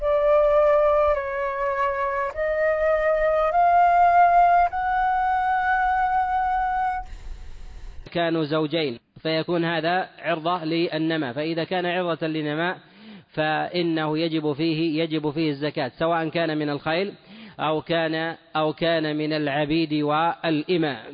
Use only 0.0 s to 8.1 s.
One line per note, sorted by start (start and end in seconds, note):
0.00 1.14 D5
1.14 2.32 C#5
2.34 3.51 D#5
3.51 4.69 F5
4.70 7.05 F#5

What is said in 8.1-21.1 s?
كانوا زوجين. فيكون هذا عرضة للنماء. فإذا كان عرضة للنماء فإنه يجب فيه يجب فيه الزكاة سواء كان من الخيل أو كان أو كان من العبيد والإماء.